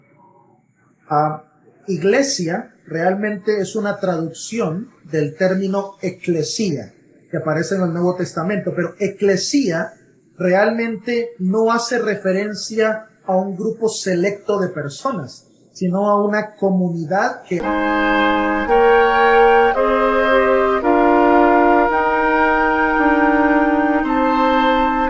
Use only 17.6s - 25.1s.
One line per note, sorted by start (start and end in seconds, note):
17.60 18.65 G#3
17.60 18.67 D#4
17.60 18.68 C5
17.60 18.68 G#5
18.65 19.72 A#3
18.65 19.74 A#4
18.65 19.75 C#5
18.65 19.74 G5
19.73 20.81 C4
19.73 20.28 G#4
19.73 20.82 C5
19.73 20.81 D#5
20.30 20.81 G4
20.81 21.88 D4
20.81 21.89 F4
20.81 24.03 A#4
20.81 21.90 F5
21.89 22.96 D#4
21.89 25.10 D#4
21.89 24.05 G5
22.97 24.03 D4
24.03 25.10 C4
24.03 25.10 C5
24.03 25.10 A5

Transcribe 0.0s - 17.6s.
Iglesia realmente es una traducción del término eclesía, que aparece en el Nuevo Testamento, pero eclesía realmente no hace referencia a un grupo selecto de personas, sino a una comunidad que